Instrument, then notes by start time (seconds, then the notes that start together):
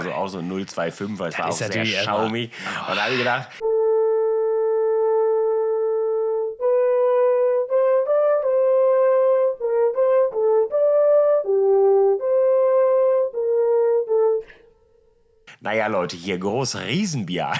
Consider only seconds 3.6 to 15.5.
horn
3.60 A4
6.59 B4
7.69 C5
8.06 D5
8.43 C5
9.60 A#4
9.94 C5
10.32 A4
10.70 D5
11.44 G4
12.19 C5
13.33 A#4
14.07 A4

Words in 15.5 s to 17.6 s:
naja Leute, hier groß Riesenbier